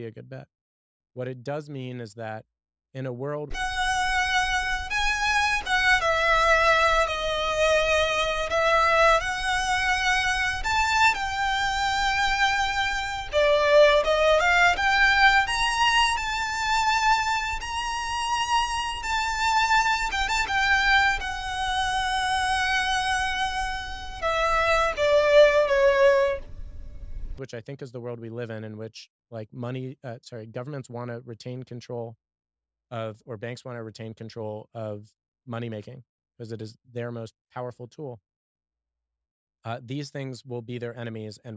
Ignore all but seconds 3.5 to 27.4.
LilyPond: \new Staff \with { instrumentName = "violin" } { \time 4/4 \tempo 4 = 84 fis''2 gis''4 fis''8 e''8~ | e''4 dis''2 e''4 | fis''2 a''8. g''4~ g''16~ | g''4.~ g''16 d''4 dis''8 f''8 g''16~ |
g''8. ais''4 a''2 ais''16~ | ais''4.~ ais''16 a''4. g''16 a''16 g''16~ | g''8. fis''2.~ fis''16~ | fis''4 e''4 d''4 cis''4 | }